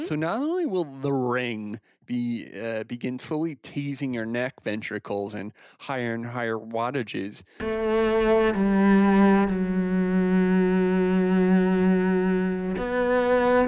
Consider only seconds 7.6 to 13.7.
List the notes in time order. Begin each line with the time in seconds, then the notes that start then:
7.60 A3
8.54 G3
9.47 F#3
12.77 B3